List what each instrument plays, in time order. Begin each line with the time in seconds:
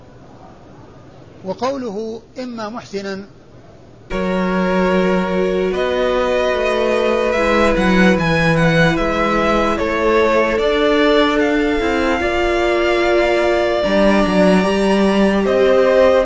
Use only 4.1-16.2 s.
4.10 cello F#3, viola F#4, violin A#4 C#5
5.71 cello B3, violin B4 D#5
6.53 cello A3
7.32 cello G#3, viola E4, violin E5
7.76 cello F#3, violin F#5
8.17 cello E3, violin G#5
8.56 violin F#5
8.96 cello G#3, violin E5
9.77 cello A3, violin A4 C#5
10.57 cello D4, viola D4, violin D5
11.39 violin F5
11.80 cello C4, viola E4
12.20 cello A#3, viola F4, violin D5
13.82 cello G3, viola D4, violin A#5
14.27 cello F#3
14.63 cello G3, viola G4
15.45 cello C4, violin C5 D#5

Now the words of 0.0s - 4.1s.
وقوله إما محسنا